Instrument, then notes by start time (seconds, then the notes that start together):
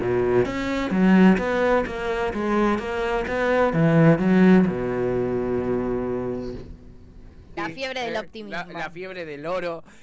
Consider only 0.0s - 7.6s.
cello
0.00 B2
0.45 C#4
0.90 F#3
1.37 B3
1.86 A#3
2.33 G#3
2.78 A#3
3.27 B3
3.73 E3
4.18 F#3
4.67 B2